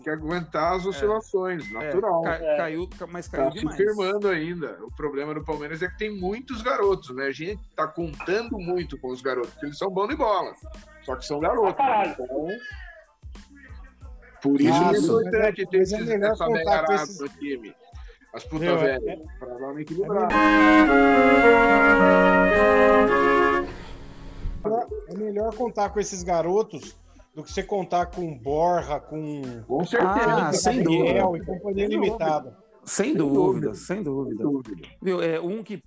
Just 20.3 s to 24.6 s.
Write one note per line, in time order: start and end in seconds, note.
20.30 20.85 G#3
20.30 20.86 D#4
20.30 20.88 C5
20.30 20.58 G#5
20.59 20.87 F#5
20.85 21.12 C#4
20.85 22.53 C#4
20.85 21.43 G#4
20.85 21.98 F5
21.12 21.40 C4
21.41 21.68 A#3
21.41 22.50 A#4
21.68 21.96 G#3
21.97 22.52 F#3
21.97 23.09 D#5
22.50 23.08 G#3
22.50 23.07 C4
22.50 23.61 G#4
23.07 23.63 C#3
23.07 23.63 F4
23.07 23.64 C#5